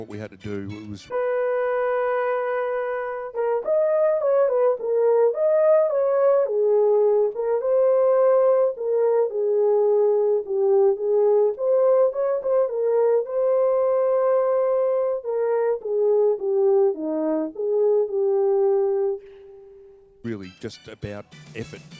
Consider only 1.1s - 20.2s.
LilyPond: \new Staff \with { instrumentName = "horn" } { \time 4/4 \tempo 4 = 106 b'1 | ais'8 dis''4 cis''8 b'8 ais'4 dis''8~ | dis''8 cis''4 gis'4. ais'8 c''8~ | c''4. ais'4 gis'4.~ |
gis'8 g'4 gis'4 c''4 cis''8 | c''8 ais'4 c''2~ c''8~ | c''4 ais'4 gis'4 g'4 | dis'4 gis'4 g'2 | }